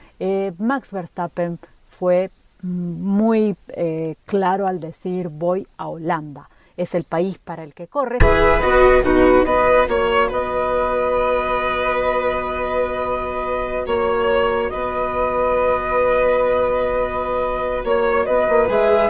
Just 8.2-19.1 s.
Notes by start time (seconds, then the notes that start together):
8.20 E3 G#4 B4 E5
8.60 B3 F#4 D#5
9.02 B2 D#4 F#4 B4
9.44 B3 F#4 B4 D#5
9.88 A#3 C#5
10.28 B3 B4 D#5
13.86 A#3 C#5
14.69 B3 B4 D#5
17.84 A#3 C#5
18.25 B3 B4 D#5
18.49 A#3
18.68 G#3 G#4 E5